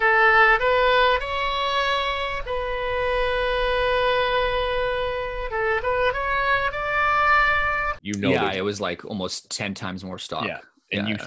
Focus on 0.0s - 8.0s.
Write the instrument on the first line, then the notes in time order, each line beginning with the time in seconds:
oboe
0.00 A4
0.59 B4
1.19 C#5
2.46 B4
5.50 A4
5.82 B4
6.13 C#5
6.71 D5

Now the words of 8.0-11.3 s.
You know, yeah, it was like almost 10 times more stock. Yeah. and you Yeah.